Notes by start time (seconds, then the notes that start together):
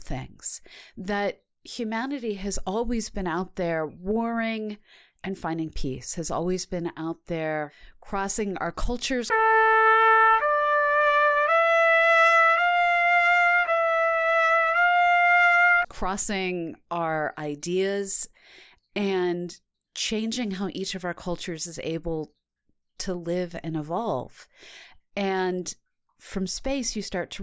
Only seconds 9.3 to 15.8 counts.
9.30 A4
10.40 D5
11.47 E5
12.57 F5
13.66 E5
14.74 F5